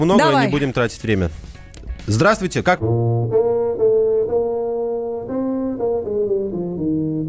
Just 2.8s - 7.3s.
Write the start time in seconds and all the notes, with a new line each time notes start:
2.80 A#2
3.30 A#3
3.78 A3
4.28 A#3
5.28 C4
5.79 A#3
6.04 G#3
6.26 G3
6.52 F3
6.77 D#3